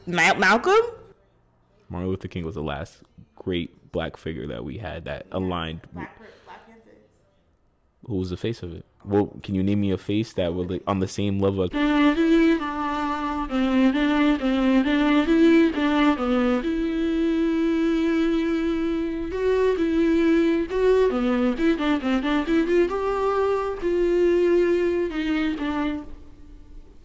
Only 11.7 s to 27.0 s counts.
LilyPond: \new Staff \with { instrumentName = "viola" } { \time 4/4 \tempo 4 = 134 d'4 e'4 d'2 | c'4 d'4 c'4 d'4 | e'4 d'4 b4 e'4~ | e'1~ |
e'4 fis'4 e'2 | fis'4 b4 e'8 d'8 c'8 d'8 | e'8 f'8 g'2 f'4~ | f'2 dis'4 d'4 | }